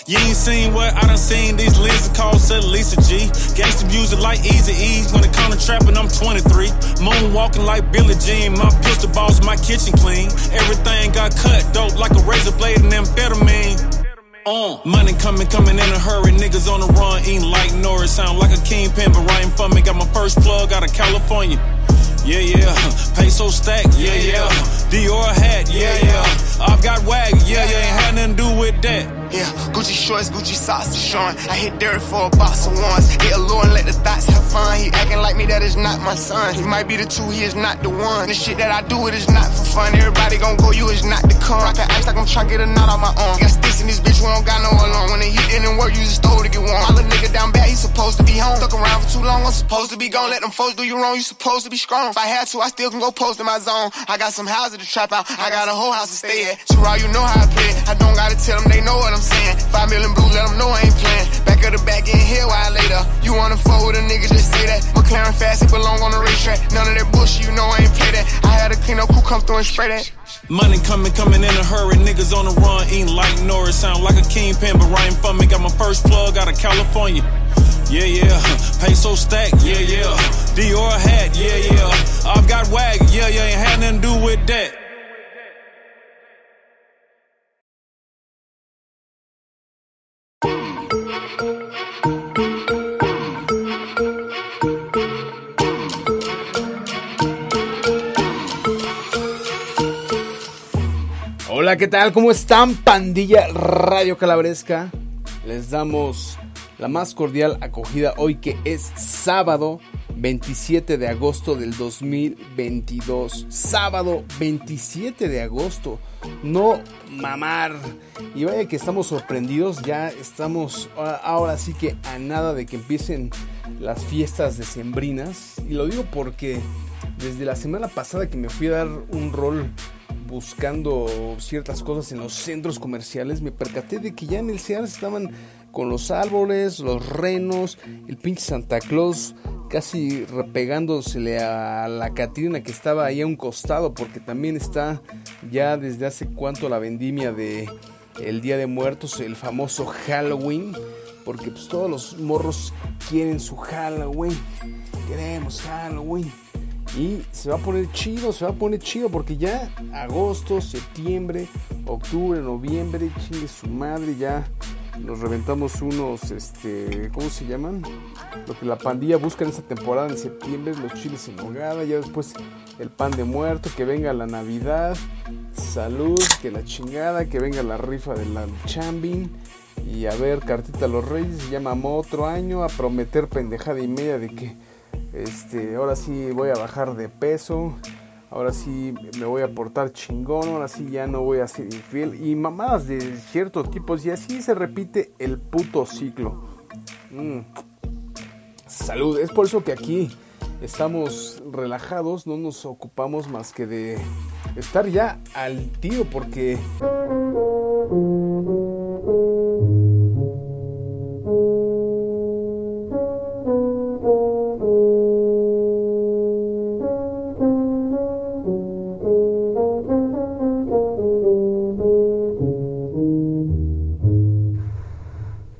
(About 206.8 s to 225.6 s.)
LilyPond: \new Staff \with { instrumentName = "tuba" } { \time 4/4 \tempo 4 = 108 cis'8 c'8 ais4 f4 fis4 | gis4 gis,4 cis2 | gis2. cis'4 | b4 ais4 gis2~ |
gis2 cis'4 c'4 | cis'4 fis4 gis4 ais8 c'8 | cis'8 c'8 ais8 gis8 g4 gis4 | cis4 dis4 dis,4 gis,4 | }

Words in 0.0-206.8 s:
You ain't seen what I done seen. These lenses cost at least a G. Gangsta music like Easy Ease. When it come to trapping, I'm 23. Moonwalking like Billie Jean. My pistol balls, my kitchen clean. Everything got cut dope like a razor blade and amphetamine. Uh, money coming, coming in a hurry. Niggas on the run, eating like Norris. Sound like a kingpin, but writing for me. Got my first plug out of California. Yeah, yeah. Peso stack, yeah, yeah. Dior hat, yeah, yeah. I've got wag, yeah, yeah. Ain't had nothing to do with that. Yeah, Gucci shorts, Gucci socks, Sean. I hit Derek for a box of ones. Hit a and let the thoughts have fun. He acting like me, that is not my son. He might be the two, he is not the one. The shit that I do, it is not for fun. Everybody gon' go, you is not the con. I can act like I'm trying to get a knot on my arm. Got sticks in this bitch, we don't got no alarm. When the heat didn't work, you just stole to get warm. All the nigga down bad, he supposed to be home. Stuck around for too long, I'm supposed to be gone. Let them folks do you wrong, you supposed to be strong. If I had to, I still can go post in my zone. I got some houses to trap out, I got a whole house to stay at. To raw, you know how I play. I don't gotta tell them, they know what I'm saying. Five million blue, let them know I ain't playing. Back of the back, getting hit while later. You wanna fuck with a nigga, just say that. McLaren fast, it belong on the racetrack. None of that bullshit, you know I ain't play that. I had a clean up crew come through and spray that. Money coming, coming in a hurry. Niggas on the run, eating like Norris. Sound like a kingpin, but writing for me. Got my first plug out of California. Yeah, yeah. Peso stack, yeah, yeah. Dior hat, yeah, yeah. I've got wag, yeah, yeah. Ain't had nothing to do with that. Hola, ¿qué tal? ¿Cómo están, pandilla Radio Calabresca? Les damos la más cordial acogida hoy que es sábado 27 de agosto del 2022. Sábado 27 de agosto. No mamar. Y vaya que estamos sorprendidos. Ya estamos ahora sí que a nada de que empiecen las fiestas decembrinas. Y lo digo porque desde la semana pasada que me fui a dar un rol buscando ciertas cosas en los centros comerciales, me percaté de que ya en el Sears estaban con los árboles, los renos, el pinche Santa Claus casi repegándosele a la Catrina que estaba ahí a un costado, porque también está ya desde hace cuánto la vendimia de el Día de Muertos, el famoso Halloween, porque pues todos los morros quieren su Halloween, queremos Halloween. Y se va a poner chido, se va a poner chido porque ya agosto, septiembre, octubre, noviembre, chingue su madre, ya nos reventamos unos, este, ¿cómo se llaman? Lo que la pandilla busca en esta temporada en septiembre, los chiles en nogada, ya después el pan de muerto, que venga la Navidad, salud, que la chingada, que venga la rifa de la chambing. Y a ver, cartita a los reyes, ya mamó otro año a prometer pendejada y media de que este, ahora sí voy a bajar de peso, ahora sí me voy a portar chingón, ahora sí ya no voy a ser infiel y mamadas de ciertos tipos y así se repite el puto ciclo. Mm. Salud, es por eso que aquí estamos relajados, no nos ocupamos más que de estar ya al tiro porque